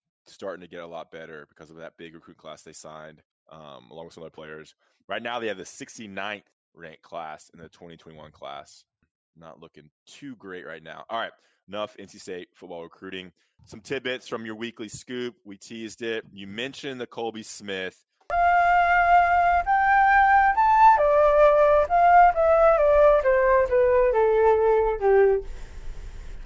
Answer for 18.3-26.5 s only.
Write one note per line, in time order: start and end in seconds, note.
18.30 19.63 F5
19.65 20.54 G5
20.55 20.97 A5
20.97 21.86 D5
21.88 22.33 F5
22.34 22.78 E5
22.78 23.22 D5
23.23 23.68 C5
23.69 24.12 B4
24.12 24.99 A4
24.99 25.44 G4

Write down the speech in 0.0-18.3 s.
starting to get a lot better because of that big recruit class they signed, um, along with some other players. Right now, they have the 69th ranked class in the 2021 class. Not looking too great right now. All right, enough NC State football recruiting. Some tidbits from your weekly scoop. We teased it. You mentioned the Colby Smith